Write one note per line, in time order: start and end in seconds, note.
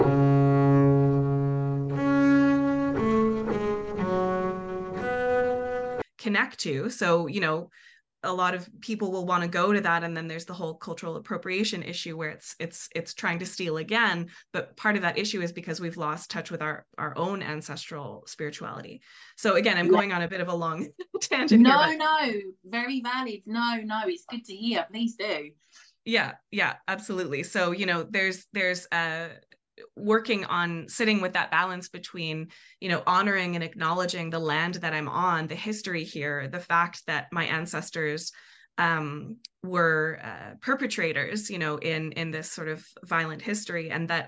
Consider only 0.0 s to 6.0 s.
0.00 1.95 C#3
1.95 2.95 C#4
2.97 3.47 A3
3.50 3.99 G#3
3.99 4.99 F#3
5.00 6.00 B3